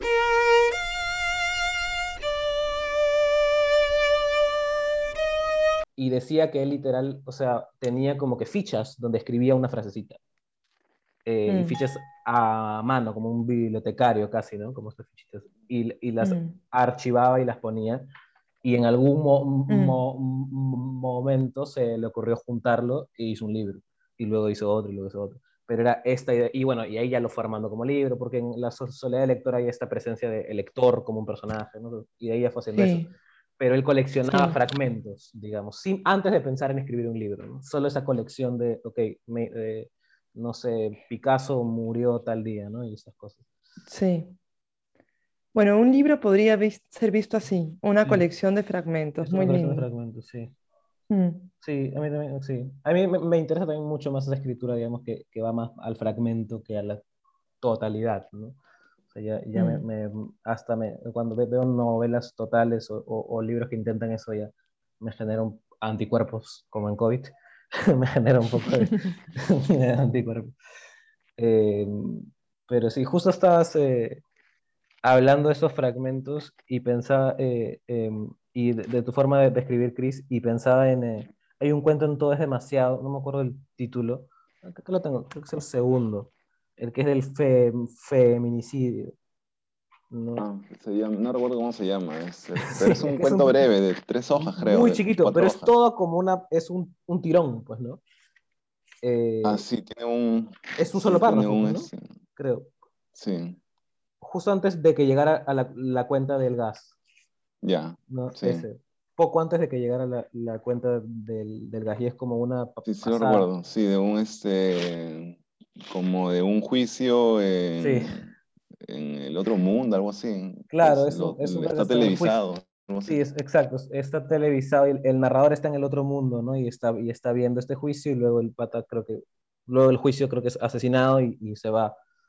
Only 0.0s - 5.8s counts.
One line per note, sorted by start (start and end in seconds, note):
0.03 0.71 A#4
0.71 2.18 F5
2.22 5.15 D5
5.15 5.84 D#5